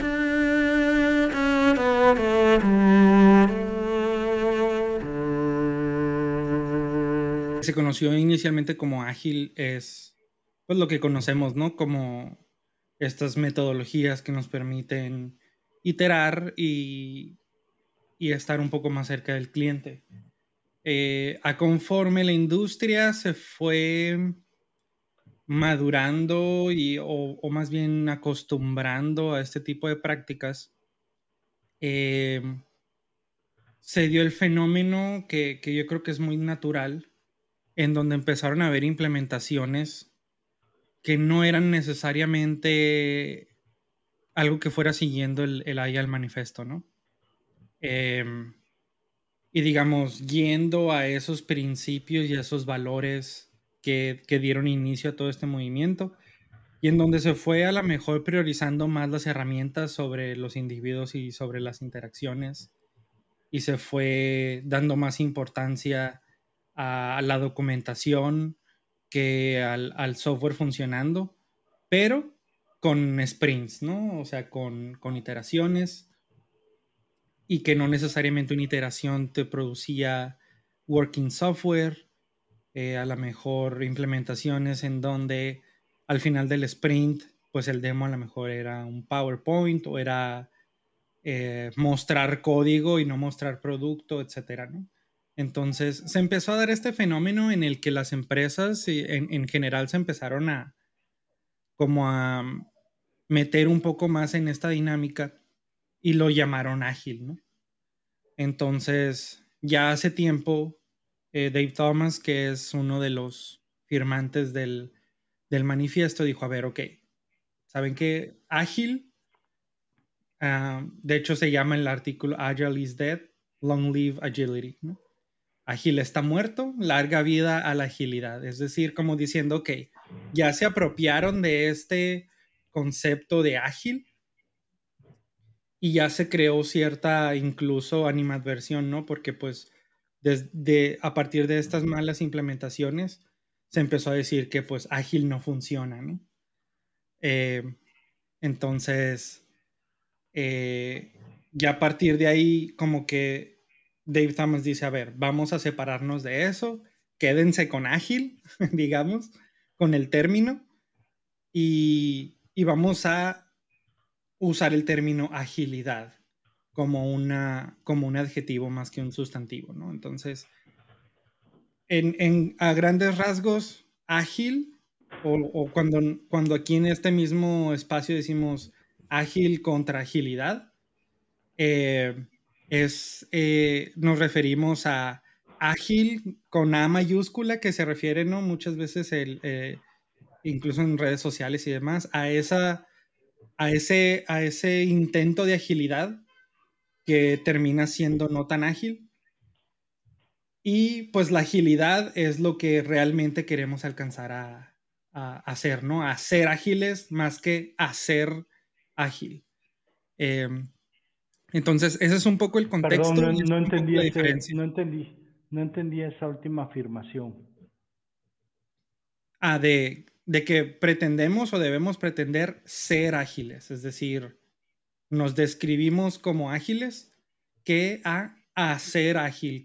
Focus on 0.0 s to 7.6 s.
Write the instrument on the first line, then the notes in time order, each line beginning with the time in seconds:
cello
0.00 D4
1.32 C#4
1.76 B3
2.16 A3
2.62 G3
3.48 A3
5.02 D3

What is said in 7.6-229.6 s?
se conoció inicialmente como ágil es pues lo que conocemos, ¿no? Como estas metodologías que nos permiten iterar y, estar un poco más cerca del cliente. Eh, a conforme la industria se fue madurando y, o, más bien acostumbrando a este tipo de prácticas, eh, se dio el fenómeno que, que, yo creo que es muy natural en donde empezaron a haber implementaciones que no eran necesariamente algo que fuera siguiendo el, el al manifesto, ¿no? Em, y digamos, yendo a esos principios y a esos valores que, que, dieron inicio a todo este movimiento, y en donde se fue a la mejor priorizando más las herramientas sobre los individuos y sobre las interacciones, y se fue dando más importancia a la documentación que al, software funcionando, pero con sprints, ¿no? O sea, con, iteraciones y que no necesariamente una iteración te producía working software, eh, a lo mejor implementaciones en donde al final del sprint, pues el demo a lo mejor era un PowerPoint o era eh, mostrar código y no mostrar producto, etcétera, ¿no? Entonces se empezó a dar este fenómeno en el que las empresas en, general se empezaron a como a meter un poco más en esta dinámica y lo llamaron ágil, ¿no? Entonces ya hace tiempo eh, Dave Thomas, que es uno de los firmantes del, manifiesto, dijo, a ver, ok, ¿saben qué? Ágil, ah, de hecho se llama el artículo Agile is Dead, Long Live Agility, ¿no? Ágil está muerto, larga vida a la agilidad. Es decir, como diciendo, que ya se apropiaron de este concepto de ágil y ya se creó cierta incluso animadversión, ¿no? Porque pues desde a partir de estas malas implementaciones se empezó a decir que pues ágil no funciona, ¿no? Eh, entonces, eh, ya a partir de ahí como que Dave Thomas dice, a ver, vamos a separarnos de eso, quédense con ágil, digamos, con el término, y, vamos a usar el término agilidad como, una, como un adjetivo más que un sustantivo, ¿no? Entonces, en, a grandes rasgos, ágil, o, cuando, cuando aquí en este mismo espacio decimos ágil contra agilidad, eh, es, eh, nos referimos a ágil con A mayúscula, que se refiere, ¿no? Muchas veces, el, eh, incluso en redes sociales y demás, a, esa, a, ese, a ese intento de agilidad que termina siendo no tan ágil. Y pues la agilidad es lo que realmente queremos alcanzar a, hacer, ¿no? A ser ágiles más que a ser ágil. Em, entonces, ese es un poco el contexto. Perdón, no, entendí no, entendí, no entendí esa última afirmación. Ah, de, que pretendemos o debemos pretender ser ágiles, es decir, nos describimos como ágiles que a, a ser ágil,